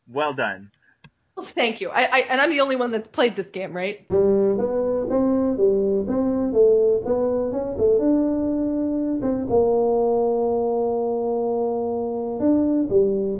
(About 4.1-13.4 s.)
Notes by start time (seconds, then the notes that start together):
4.10 G3
4.58 B3
5.09 C4
5.57 G3
6.07 C4
6.53 A3
7.05 B3
7.51 C#4
7.78 A3
7.98 D4
9.22 C4
9.49 A#3
12.39 D4
12.89 G3